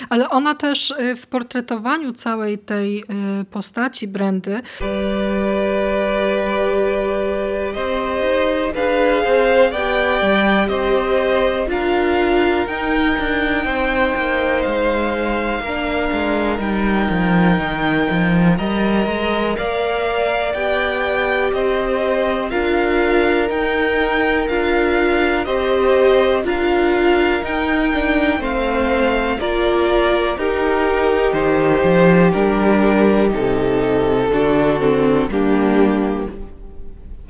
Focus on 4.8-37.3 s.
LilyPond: <<
  \new Staff \with { instrumentName = "violin" } { \time 4/4 \tempo 4 = 61 d''2. dis''4 | f''4 g''4 dis''4 f''4 | g''2 f''2 | g''2 ais''4 f''4 |
g''4 dis''4 f''4 g''4 | f''4 dis''4 f''4 g''4 | f''4 d''4 ais'4 c''4 | ais'4 a'2 g'4 | }
  \new Staff \with { instrumentName = "violin" } { \time 4/4 b'2. c''4 | b'8 c''8 d''4 c''4 ais'4~ | ais'4 c''2 ais'4~ | ais'2 dis''4 d''4~ |
d''4 c''4 ais'2~ | ais'4 c''4 ais'2 | c''4 ais'4 g'2~ | g'2 fis'4 d'4 | }
  \new Staff \with { instrumentName = "viola" } { \time 4/4 g'1 | gis'4 g'2 f'4 | dis'2. d'4 | dis'2 ais'2 |
g'2 f'4 dis'4 | f'4 g'4 f'4 dis'8 d'8 | c'4 f'4 dis'2 | d'4 dis'4 d'8 c'8 ais4 | }
  \new Staff \with { instrumentName = "cello" } { \time 4/4 g2. c'8 dis'8 | d'8 c'8 b8 g8 c'4 d'4 | dis'8 d'8 c'8 ais8 gis4 ais8 gis8 | g8 f8 dis8 f8 g8 gis8 ais4 |
b4 c'4 d'4 dis'4 | d'4 c'4 d'4 dis'4 | a4 ais4 dis'4 dis8 f8 | g4 c4 d4 g4 | }
>>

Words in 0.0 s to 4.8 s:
Ale ona też y, w portretowaniu całej tej y, postaci Brandy